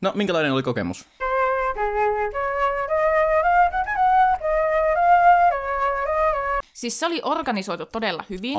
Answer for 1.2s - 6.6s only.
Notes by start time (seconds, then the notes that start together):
1.20 C5
1.75 G#4
2.32 C#5
2.88 D#5
3.42 F5
3.70 F#5
3.85 G#5
3.95 F#5
4.40 D#5
4.95 F5
5.50 C#5
6.06 D#5
6.33 C#5